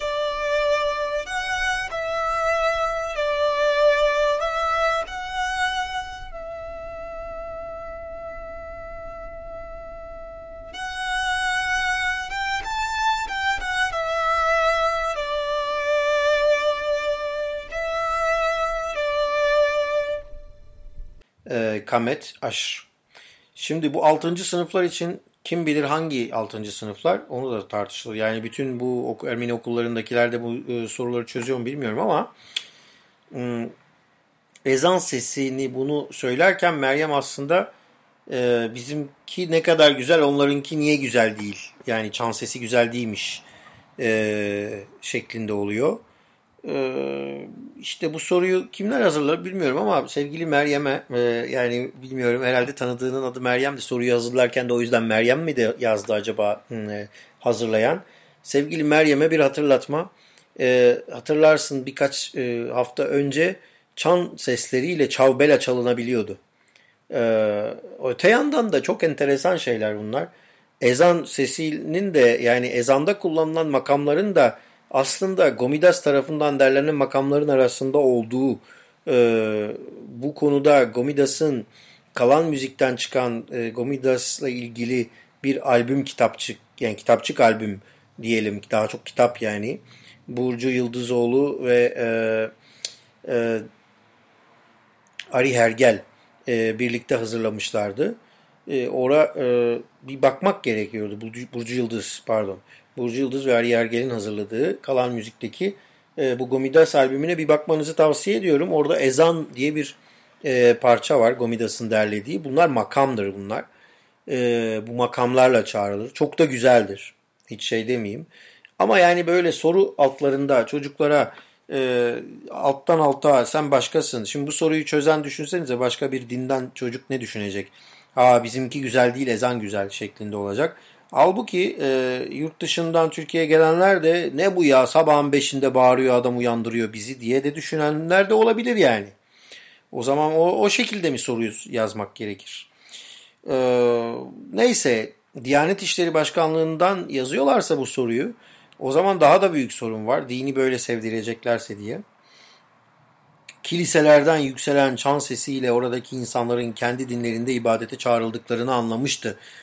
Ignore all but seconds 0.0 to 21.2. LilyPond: \new Staff \with { instrumentName = "violin" } { \time 4/4 \tempo 4 = 95 d''2 fis''4 e''4~ | e''4 d''2 e''4 | fis''2 e''2~ | e''1~ |
e''4 fis''2~ fis''8 g''8 | a''4 g''8 fis''8 e''2 | d''1 | e''2 d''2 | }